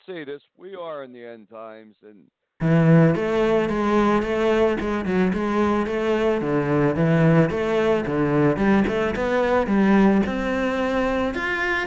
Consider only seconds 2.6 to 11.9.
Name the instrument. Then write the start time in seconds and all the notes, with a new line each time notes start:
cello
2.60 E3
3.15 A3
3.69 G#3
4.22 A3
4.80 G#3
5.05 F#3
5.33 G#3
5.86 A3
6.41 D3
6.95 E3
7.50 A3
8.05 D3
8.56 G3
8.87 A3
9.15 B3
9.66 G3
10.26 C4
11.34 F4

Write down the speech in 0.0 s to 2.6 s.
see this. We are in the end times, and